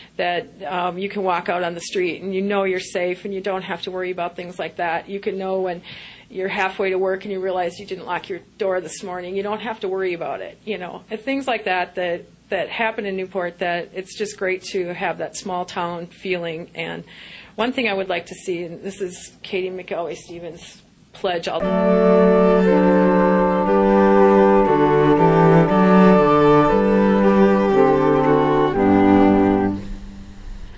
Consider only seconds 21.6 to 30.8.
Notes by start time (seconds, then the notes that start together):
21.60 F#3 A3 A4 D5
22.64 D4 C5
23.64 G3 G4 B4
24.65 D3 F#4 A4
25.17 E3 G4
25.67 F#3 A4 D5
26.19 D3
26.69 G3 B4
27.22 G4
27.70 D3 C4 A4
28.25 F#4
28.71 G2 B3 D4 G4